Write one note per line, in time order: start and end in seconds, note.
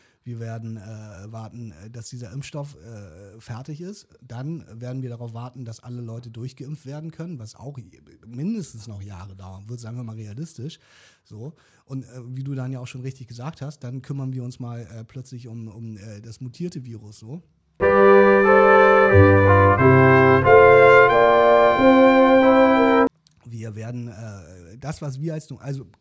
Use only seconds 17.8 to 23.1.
17.80 19.11 G3
17.80 18.44 G4
17.80 18.45 B4
17.80 19.77 D5
18.44 19.09 A4
18.44 19.10 C5
19.09 19.77 G2
19.09 19.42 G4
19.09 19.76 B4
19.47 19.79 F4
19.77 20.44 C3
19.77 20.42 E4
19.77 20.42 G4
19.77 20.43 C5
20.42 21.09 A3
20.42 22.40 F4
20.42 21.08 C5
20.42 21.08 F5
21.08 21.75 A#3
21.08 21.78 D5
21.08 23.06 G5
21.77 23.07 C4
21.77 22.76 C5
22.41 23.07 E4
22.76 23.07 A#4